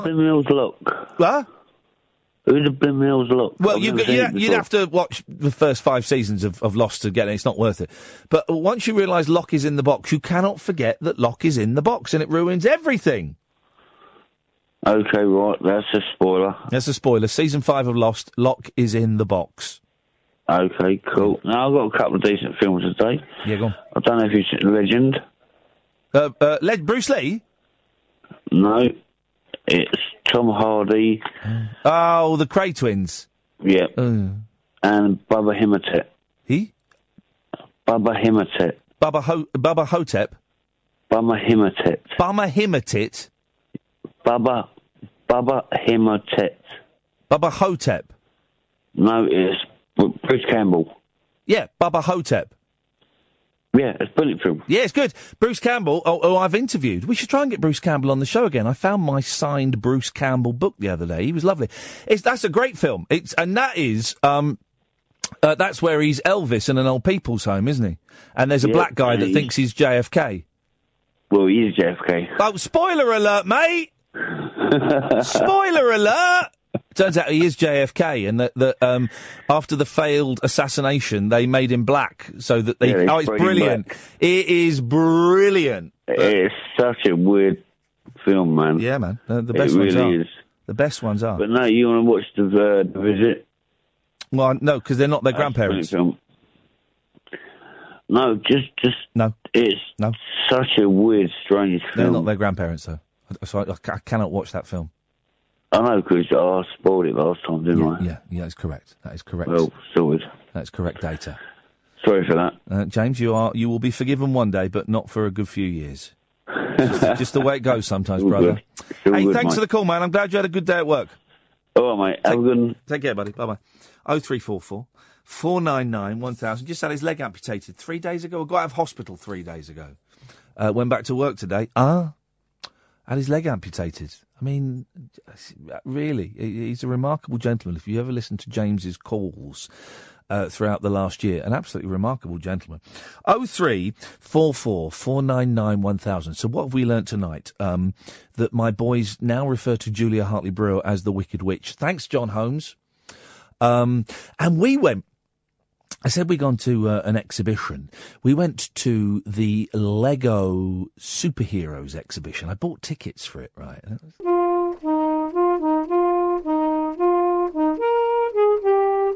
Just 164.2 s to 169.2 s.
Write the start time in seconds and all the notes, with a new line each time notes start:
164.20 F4
164.80 D#4
165.32 F4
165.59 D#4
165.86 F4
166.41 D#4
166.95 F4
167.51 D#4
167.78 A#4
168.32 G#4
168.59 G4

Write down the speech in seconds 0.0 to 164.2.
the Mills Look? What? Who's the Blim Mills Look? Well, you, never seen you'd, it you'd before. have to watch the first five seasons of, of Lost to get it. It's not worth it. But once you realise Locke is in the box, you cannot forget that Locke is in the box, and it ruins everything. Okay, right. That's a spoiler. That's a spoiler. Season five of Lost, Locke is in the box. Okay, cool. Now I've got a couple of decent films today. Yeah, go on. I don't know if you've seen Legend. Uh, uh, Led Bruce Lee. No, it's Tom Hardy. Oh, the Kray twins. Yeah. And Bubba Himotep. He? Bubba Himotep. Baba Ho- Baba Hotep. Bubba Himotep. Bama Himatit. Bubba. Bubba Himotep. Baba Hotep. No, it's Bruce Campbell. Yeah, Baba Hotep. Yeah, it's a brilliant film. Yeah, it's good. Bruce Campbell, oh, oh, I've interviewed. We should try and get Bruce Campbell on the show again. I found my signed Bruce Campbell book the other day. He was lovely. It's, that's a great film. It's, and that is, um, uh, that's where he's Elvis in an old people's home, isn't he? And there's a Yeah, black guy that he- thinks he's JFK. Well, he is JFK. Oh, spoiler alert, mate! spoiler alert! Turns out he is JFK, and that, that um, after the failed assassination, they made him black so that they. Yeah, oh, it's brilliant! black. It is brilliant. It's such a weird film, man. Yeah, man. The, the It best ones really are. is. The best ones are. But no, you want to watch the, uh, the Visit? well, no, because they're not their That's grandparents. Film. No, just, just. No. It's no. such a weird, strange film. They're not their grandparents, though. So I I cannot watch that film. I know, because I spoiled it last time, didn't I? Yeah, yeah, that's correct. That is correct. Well, sorted. That's correct data. Sorry for that. Uh, James, you are you will be forgiven one day, but not for a good few years. just, just the way it goes sometimes, All brother. good. It's all Hey, good, thanks mate. for the call, man. I'm glad you had a good day at work. Right, mate. Have a good. Take care, buddy. Bye bye. Oh three four four four nine nine one thousand. Just had his leg amputated three days ago. Got out of hospital three days ago. Uh, went back to work today. Ah, had his leg amputated. I mean, really, he's a remarkable gentleman. If you ever listen to James's calls uh, throughout the last year, an absolutely remarkable gentleman. Oh three four four four nine nine one thousand. So what have we learnt tonight? Um, that my boys now refer to Julia Hartley Brewer as the Wicked Witch. Thanks, John Holmes. Um, and we went. I said we'd gone to uh, an exhibition. We went to the Lego superheroes exhibition. I bought tickets for it, right?